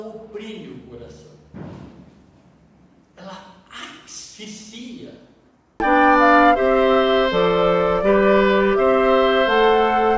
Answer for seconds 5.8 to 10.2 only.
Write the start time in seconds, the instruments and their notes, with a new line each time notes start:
5.80 bassoon B3, clarinet D4, oboe D5, flute G5
6.19 flute F5
6.54 bassoon C4, clarinet G4, oboe C5, flute E5
7.31 bassoon F3, clarinet A4, flute D5
8.02 bassoon G3, clarinet G4, oboe B4
8.75 bassoon C4, oboe C5, flute E5
9.45 bassoon A3, clarinet A4, flute F#5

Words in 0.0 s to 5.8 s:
oprime o coração. Ela asfixia